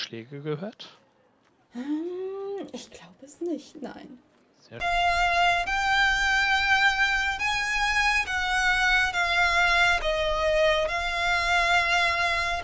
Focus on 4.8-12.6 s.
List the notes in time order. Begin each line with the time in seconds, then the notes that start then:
4.80 F5
5.66 G5
7.38 G#5
8.26 F#5
9.13 F5
10.01 D#5
10.88 F5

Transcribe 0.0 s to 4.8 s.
Schläge gehört? Hm, ich glaube es nicht, nein. Sehr